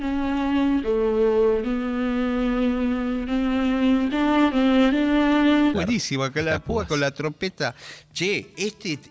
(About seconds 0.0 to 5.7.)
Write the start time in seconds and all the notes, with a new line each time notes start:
0.00 C#4
0.83 A3
1.64 B3
3.27 C4
4.11 D4
4.51 C4
4.91 D4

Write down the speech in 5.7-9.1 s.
buenísimo, acá la púa con la trompeta. Che, este